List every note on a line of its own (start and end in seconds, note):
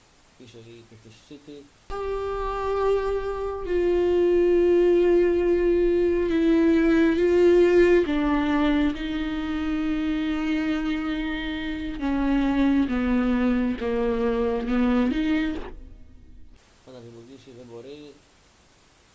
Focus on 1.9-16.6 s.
1.90 3.66 G4
3.66 6.30 F4
6.30 7.16 E4
7.16 8.04 F4
8.06 8.94 D4
8.94 11.99 D#4
11.99 12.87 C#4
12.88 13.76 B3
13.80 14.67 A#3
14.67 15.11 B3
15.11 15.55 D#4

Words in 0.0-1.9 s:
πίσω η παίκτης City.